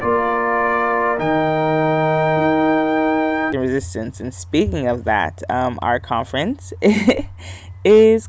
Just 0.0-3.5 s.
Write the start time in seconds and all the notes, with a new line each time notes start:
0.00 A#3 F4 A#4 D5
1.17 D#3 D#4 G5
2.36 D#4